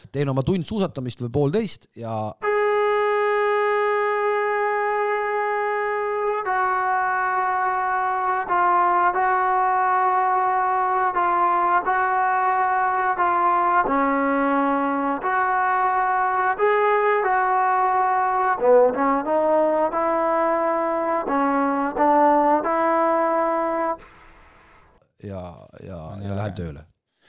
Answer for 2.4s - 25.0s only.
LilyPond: \new Staff \with { instrumentName = "trombone" } { \time 4/4 \tempo 4 = 89 gis'1~ | gis'2 fis'2~ | fis'4 f'4 fis'2~ | fis'4 f'4 fis'2 |
f'4 cis'2 fis'4~ | fis'4 gis'4 fis'2 | b8 cis'8 dis'4 e'2 | cis'4 d'4 e'2 | }